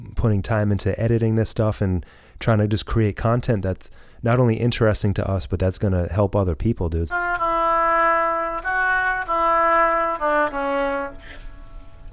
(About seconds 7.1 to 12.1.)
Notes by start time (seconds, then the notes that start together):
7.10 F4
7.38 E4
8.63 F#4
9.26 E4
10.19 D4
10.50 C#4